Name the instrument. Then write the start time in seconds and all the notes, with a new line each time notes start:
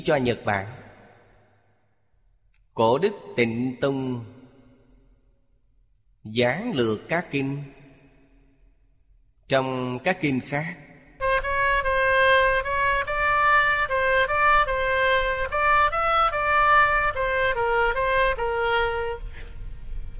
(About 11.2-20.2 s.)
oboe
11.20 C5
11.42 C#5
11.83 C5
12.63 C#5
13.06 D5
13.88 C5
14.27 D5
14.66 C5
15.50 D5
15.91 E5
16.32 D5
17.15 C5
17.55 A#4
17.94 C5
18.37 A#4